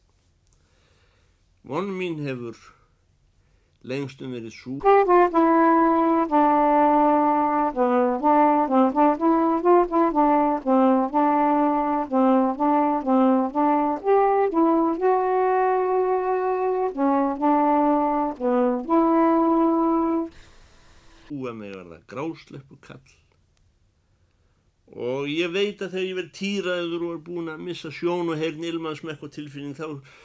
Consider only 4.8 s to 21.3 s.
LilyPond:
\new Staff \with { instrumentName = "saxophone" } { \time 4/4 \tempo 4 = 124 g'8 f'8 e'2 d'4~ | d'2 b4 d'4 | c'8 d'8 e'4 f'8 e'8 d'4 | c'4 d'2 c'4 |
d'4 c'4 d'4 g'4 | e'4 fis'2.~ | fis'4 cis'4 d'2 | b4 e'2. | }